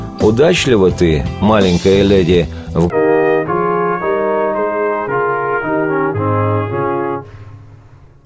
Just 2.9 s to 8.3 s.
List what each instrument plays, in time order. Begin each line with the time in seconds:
2.90 tuba D#3, trombone A#3, horn G4, trumpet D#5
3.44 tuba F3, trombone F4, horn G#4, trumpet C#5
3.99 tuba G3, trombone D#4, horn A#4
4.54 tuba G#3, horn G#4, trumpet C5
5.07 tuba C#3, trombone F4, trumpet A#4
5.62 tuba D#3, trombone D#4, horn G4
5.88 trombone C#4
6.13 tuba G#2, trombone C4, horn D#4, trumpet G#4
6.68 tuba C#3, trombone C#4, horn F4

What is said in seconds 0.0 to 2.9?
Удачлива ты, маленькая леди, в